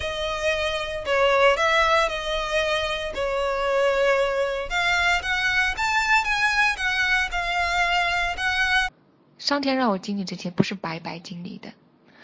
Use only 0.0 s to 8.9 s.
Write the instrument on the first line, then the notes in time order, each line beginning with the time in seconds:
violin
0.00 D#5
1.05 C#5
1.57 E5
2.09 D#5
3.14 C#5
4.69 F5
5.22 F#5
5.77 A5
6.24 G#5
6.77 F#5
7.31 F5
8.37 F#5